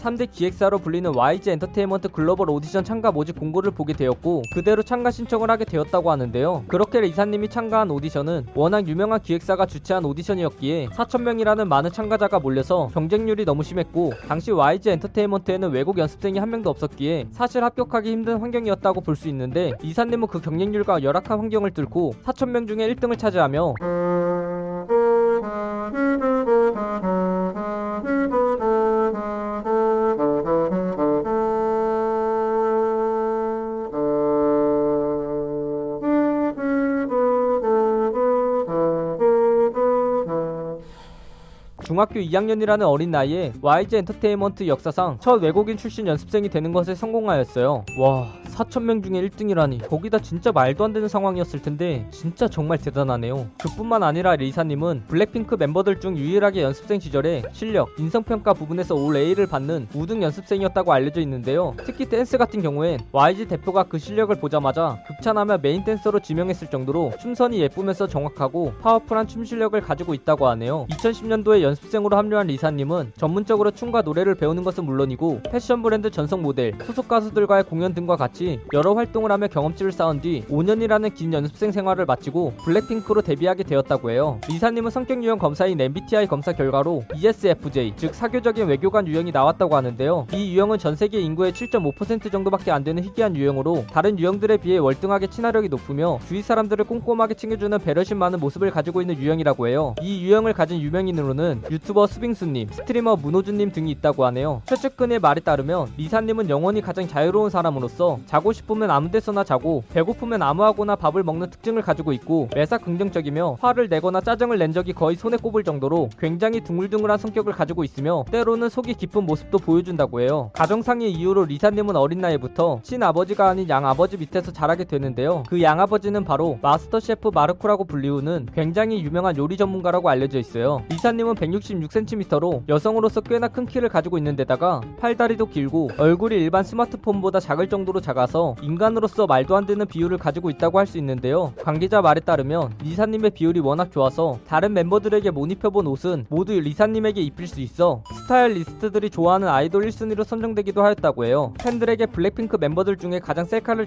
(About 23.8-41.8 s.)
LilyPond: \new Staff \with { instrumentName = "bassoon" } { \time 4/4 \tempo 4 = 113 f2 ais4 gis4 | cis'8 c'8 ais8 gis8 fis4 gis4 | cis'8 b8 a4 gis4 a4 | d8 e8 fis8 d8 a2~ |
a2. d4~ | d2. d'4 | cis'4 b4 a4 b4 | e4 ais4 b4 e4 | }